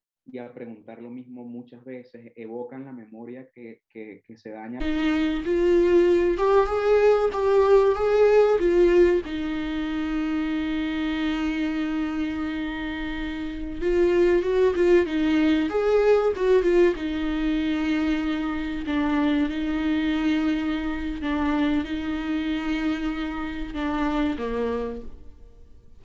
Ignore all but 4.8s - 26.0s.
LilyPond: \new Staff \with { instrumentName = "viola" } { \time 4/4 \tempo 4 = 95 dis'4 f'4. g'8 gis'4 | g'4 gis'4 f'4 dis'4~ | dis'1~ | dis'2~ dis'16 f'4 fis'8 f'16~ |
f'16 dis'4 gis'4 fis'8 f'8 dis'8.~ | dis'2~ dis'16 d'4 dis'8.~ | dis'2 d'4 dis'4~ | dis'2 d'4 ais4 | }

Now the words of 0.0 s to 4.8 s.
y a preguntar lo mismo muchas veces, evocan la memoria que, que, que se daña